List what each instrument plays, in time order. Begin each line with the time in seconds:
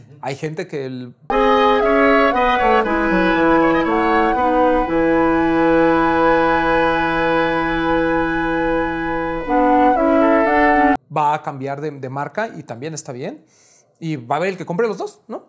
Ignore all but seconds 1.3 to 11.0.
1.30 bassoon C4, clarinet G#4, oboe D#5, flute G#5
1.80 bassoon C#4, oboe C#5, flute E5
2.31 bassoon B3, clarinet B4, oboe D#5, flute F#5
2.58 bassoon A3, oboe C#5
2.83 bassoon G#3, clarinet E4, oboe B4, flute G#5
3.10 bassoon F#3
3.33 bassoon E3
3.61 oboe C#5
3.73 oboe D#5
3.84 bassoon A3, oboe C#5, flute F#5
4.33 bassoon B3, clarinet D#4, oboe B4
4.85 bassoon E3, clarinet E4, flute G#5
9.45 bassoon B3, clarinet D4, flute F#5
9.94 bassoon C#4, clarinet E4, flute E5
10.20 oboe A4
10.44 bassoon D4, clarinet D4, flute F#5
10.75 clarinet C#4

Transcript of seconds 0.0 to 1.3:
Hay gente que